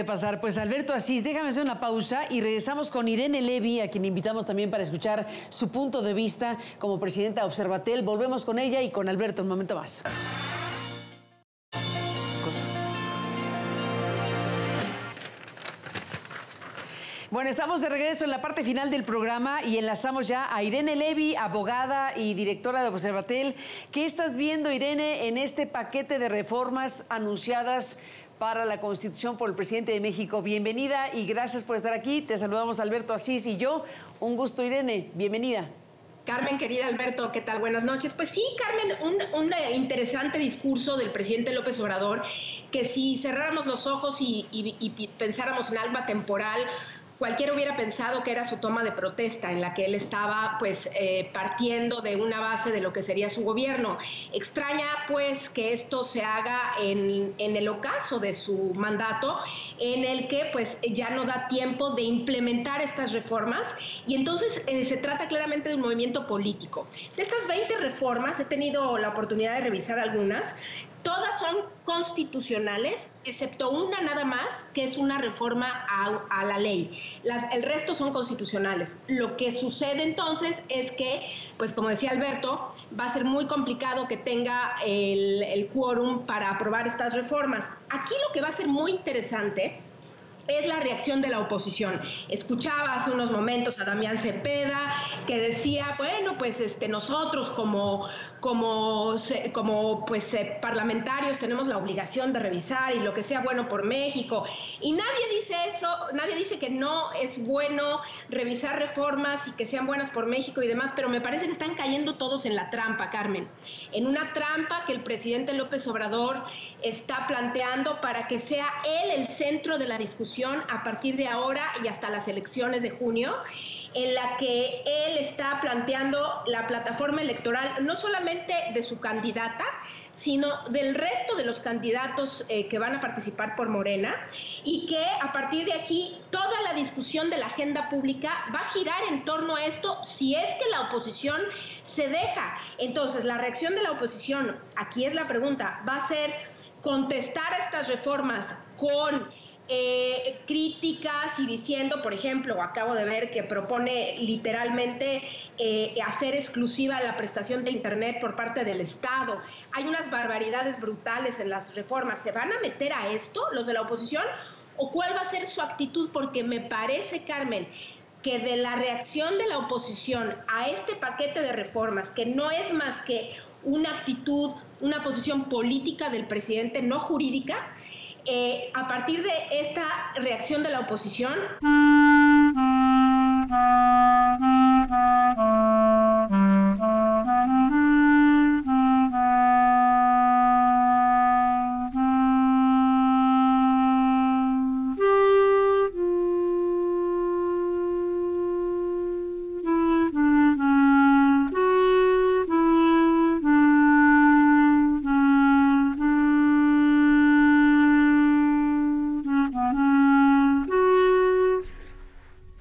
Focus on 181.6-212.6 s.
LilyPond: \new Staff \with { instrumentName = "clarinet" } { \time 4/4 \tempo 4 = 64 d'4 c'4 b4 c'8 b8 | a4 g8 a8 b16 c'16 d'4 c'8 | b2. c'4~ | c'2~ c'16 g'4 f'8.~ |
f'2.~ f'16 e'8 d'16~ | d'16 cis'4 fis'4 e'4 d'8.~ | d'4 cis'4 d'2~ | d'4. cis'16 b16 cis'4 fis'4 | }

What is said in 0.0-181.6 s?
pasar. Pues Alberto Asís, déjame hacer una pausa y regresamos con Irene Levy, a quien invitamos también para escuchar su punto de vista como presidenta de Observatel. Volvemos con ella y con Alberto un momento más. Bueno, estamos de regreso en la parte final del programa y enlazamos ya a Irene Levy, abogada y directora de Observatel. ¿Qué estás viendo, Irene, en este paquete de reformas anunciadas para la Constitución por el presidente de México? Bienvenida y gracias por estar aquí. Te saludamos Alberto Asís y yo. Un gusto, Irene. Bienvenida. Carmen, querida Alberto, ¿qué tal? Buenas noches. Pues sí, Carmen, un, interesante discurso del presidente López Obrador, que si cerráramos los ojos y, y pensáramos en alma temporal, cualquiera hubiera pensado que era su toma de protesta en la que él estaba pues eh, partiendo de una base de lo que sería su gobierno. Extraña pues que esto se haga en, en el ocaso de su mandato en el que pues ya no da tiempo de implementar estas reformas y entonces eh, se trata claramente de un movimiento político. De estas 20 reformas he tenido la oportunidad de revisar algunas Todas son constitucionales, excepto una nada más, que es una reforma a, la ley. El resto son constitucionales. Lo que sucede entonces es que, pues como decía Alberto, va a ser muy complicado que tenga el, el quórum para aprobar estas reformas. Aquí lo que va a ser muy interesante es la reacción de la oposición. Escuchaba hace unos momentos a Damián Cepeda que decía, bueno, pues este, nosotros como, como, como pues, eh, parlamentarios tenemos la obligación de revisar y lo que sea bueno por México. Y nadie dice eso, nadie dice que no es bueno revisar reformas y que sean buenas por México y demás, pero me parece que están cayendo todos en la trampa, Carmen. En una trampa que el presidente López Obrador está planteando para que sea él el centro de la discusión a partir de ahora y hasta las elecciones de junio, en la que él está planteando la plataforma electoral no solamente de su candidata, sino del resto de los candidatos eh, que van a participar por Morena y que a partir de aquí toda la discusión de la agenda pública va a girar en torno a esto si es que la oposición se deja. Entonces, la reacción de la oposición, aquí es la pregunta, va a ser contestar a estas reformas con eh, críticas y diciendo, por ejemplo, acabo de ver que propone literalmente eh, hacer exclusiva la prestación de Internet por parte del Estado. Hay unas barbaridades brutales en las reformas. ¿Se van a meter a esto los de la oposición? ¿O cuál va a ser su actitud? Porque me parece, Carmen, que de la reacción de la oposición a este paquete de reformas, que no es más que una actitud, una posición política del presidente, no jurídica, eh, a partir de esta reacción de la oposición